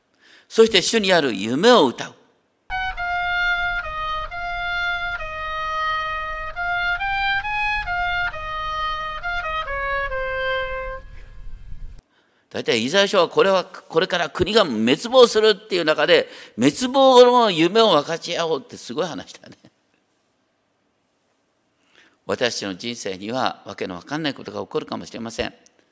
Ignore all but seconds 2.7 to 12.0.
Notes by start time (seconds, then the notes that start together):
2.70 F#5
2.96 F5
3.82 D#5
4.30 F5
5.19 D#5
6.55 F5
6.99 G5
7.43 G#5
7.86 F5
8.32 D#5
9.21 F5
9.42 D#5
9.66 C#5
10.09 C5